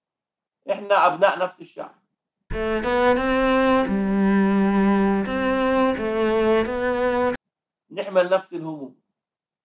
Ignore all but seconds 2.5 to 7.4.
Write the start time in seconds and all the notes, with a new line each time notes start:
2.53 A3
2.83 B3
3.16 C4
3.87 G3
5.26 C4
5.97 A3
6.65 B3